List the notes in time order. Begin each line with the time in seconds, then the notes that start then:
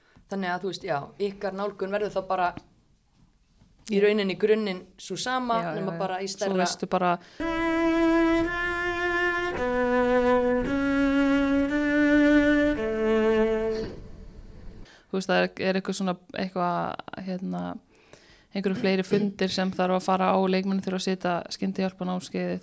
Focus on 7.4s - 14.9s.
7.40 E4
8.45 F4
9.57 B3
10.66 C#4
11.69 D4
12.75 A3